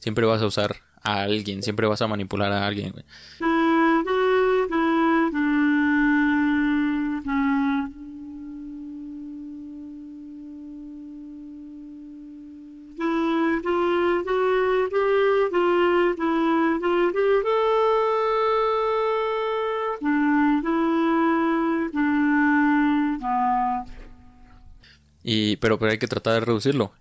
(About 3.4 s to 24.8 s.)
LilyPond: \new Staff \with { instrumentName = "clarinet" } { \time 4/4 \tempo 4 = 94 e'4 fis'4 e'4 d'4~ | d'2 cis'4 d'4~ | d'1~ | d'2. e'4 |
f'4 fis'4 g'4 f'4 | e'4 f'8 g'8 a'2~ | a'2 d'4 e'4~ | e'4 d'2 b4 | }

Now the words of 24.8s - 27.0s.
Y, pero, pero hay que tratar de reducirlo.